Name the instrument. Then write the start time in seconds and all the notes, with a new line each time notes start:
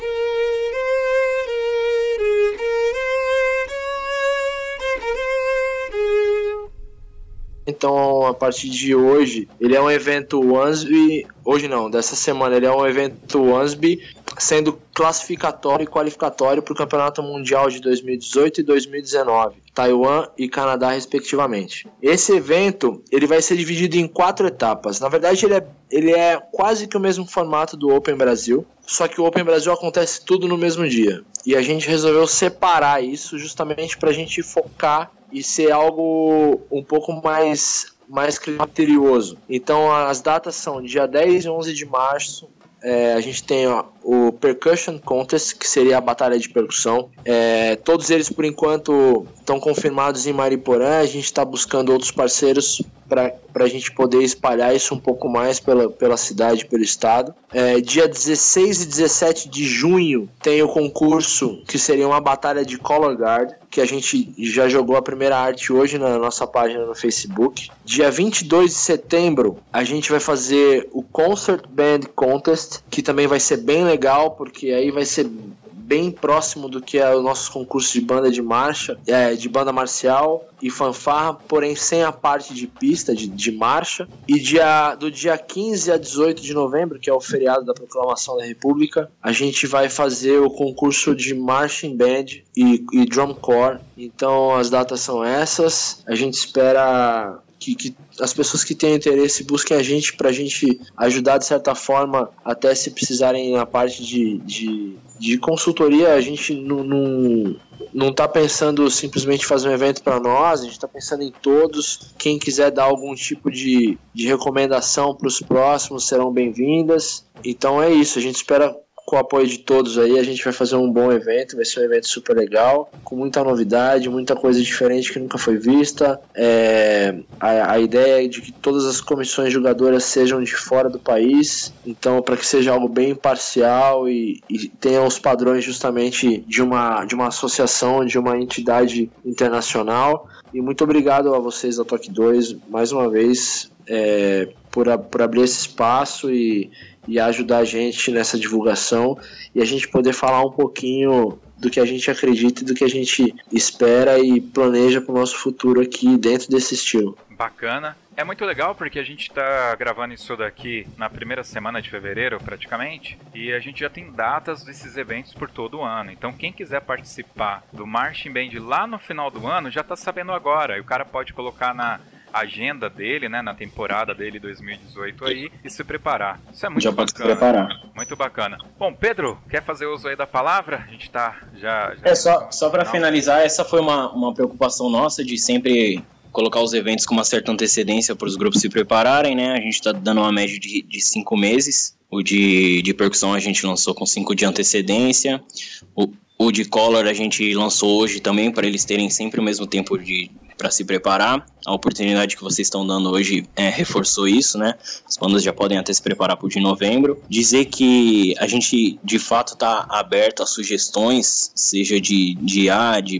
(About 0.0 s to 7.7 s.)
violin
0.00 A#4
0.72 C5
1.46 A#4
2.18 G#4
2.58 A#4
2.93 C5
3.68 C#5
4.79 C5
5.01 A#4
5.15 C5
5.91 G#4